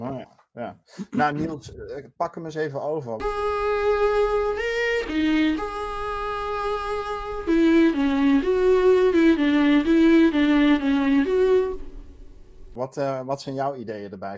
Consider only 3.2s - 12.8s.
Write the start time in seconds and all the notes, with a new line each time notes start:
3.20 G#4
4.57 A#4
5.08 D#4
5.57 G#4
7.47 E4
7.93 C#4
8.42 F#4
9.13 E4
9.36 D4
9.85 E4
10.32 D4
10.79 C#4
11.25 F#4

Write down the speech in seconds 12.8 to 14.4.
Wat, uh, wat zijn jouw ideeën erbij?